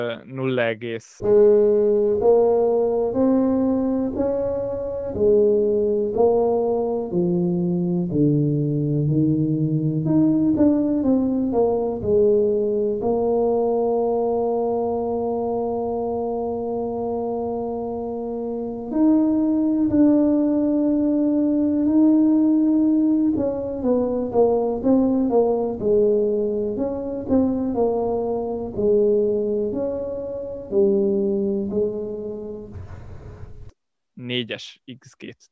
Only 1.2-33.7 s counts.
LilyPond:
\new Staff \with { instrumentName = "tuba" } { \time 4/4 \tempo 4 = 61 gis4 ais4 c'4 cis'4 | gis4 ais4 f4 d4 | dis4 dis'8 d'8 c'8 ais8 gis4 | ais1~ |
ais2 dis'4 d'4~ | d'4 dis'4. cis'8 b8 ais8 | c'8 ais8 gis4 cis'8 c'8 ais4 | gis4 cis'4 g4 gis4 | }